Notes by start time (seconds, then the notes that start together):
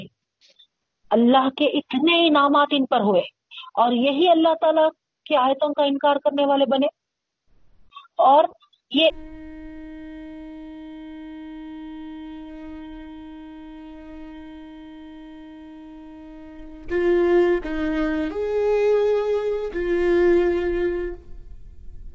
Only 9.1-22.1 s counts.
9.10 D#4
16.90 F4
17.63 D#4
18.30 G#4
19.72 F4